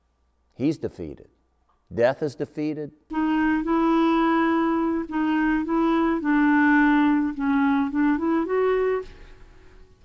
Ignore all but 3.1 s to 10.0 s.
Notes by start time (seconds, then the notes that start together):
3.10 D#4
3.63 E4
5.08 D#4
5.64 E4
6.20 D4
7.34 C#4
7.90 D4
8.17 E4
8.45 F#4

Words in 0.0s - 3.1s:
He's defeated. Death is defeated,